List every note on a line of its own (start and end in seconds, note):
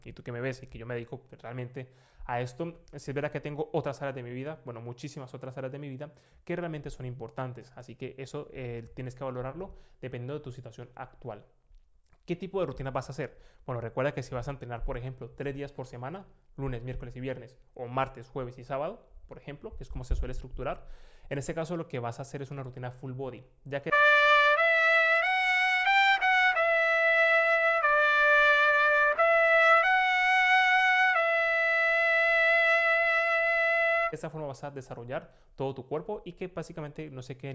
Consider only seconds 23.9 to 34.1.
23.91 24.56 D5
24.56 25.22 E5
25.22 25.85 F#5
25.85 26.18 G5
26.21 26.54 F#5
26.55 27.82 E5
27.82 29.14 D5
29.17 29.83 E5
29.83 31.14 F#5
31.14 34.11 E5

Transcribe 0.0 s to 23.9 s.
Y tú que me ves y que yo me dedico realmente a esto, es verdad que tengo otras áreas de mi vida, bueno, muchísimas otras áreas de mi vida que realmente son importantes. Así que eso eh, tienes que valorarlo dependiendo de tu situación actual. ¿Qué tipo de rutina vas a hacer? Bueno, recuerda que si vas a entrenar, por ejemplo, tres días por semana, lunes, miércoles y viernes, o martes, jueves y sábado, por ejemplo, que es como se suele estructurar, en este caso lo que vas a hacer es una rutina full body, ya que